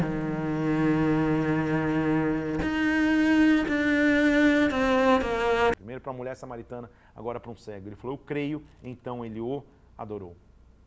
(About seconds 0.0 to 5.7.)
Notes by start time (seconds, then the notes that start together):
0.00 D#3
2.62 D#4
3.68 D4
4.70 C4
5.21 A#3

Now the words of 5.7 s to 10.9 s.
Primeiro para a mulher samaritana, agora para um cego. Ele falou: Eu creio, então ele o adorou.